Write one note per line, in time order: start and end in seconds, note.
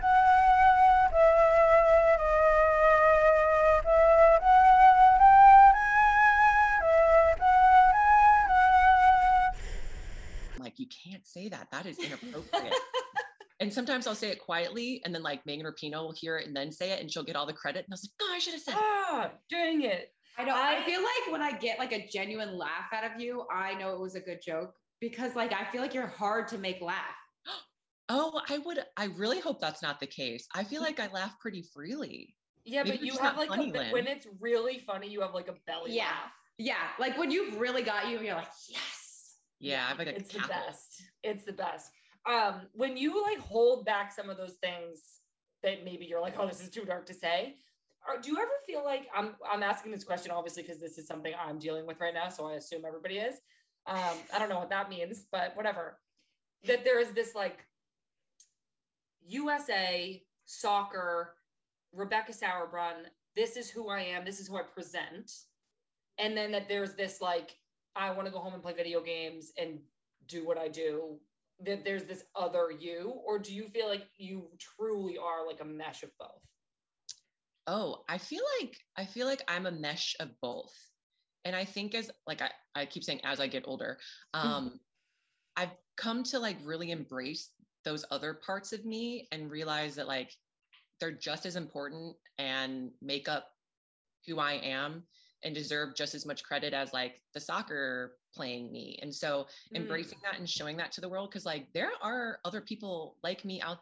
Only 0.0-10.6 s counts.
0.00 1.09 F#5
1.11 2.17 E5
2.17 3.81 D#5
3.84 4.38 E5
4.39 5.18 F#5
5.18 5.72 G5
5.72 6.80 G#5
6.80 7.35 E5
7.38 7.92 F#5
7.92 8.46 G#5
8.46 9.55 F#5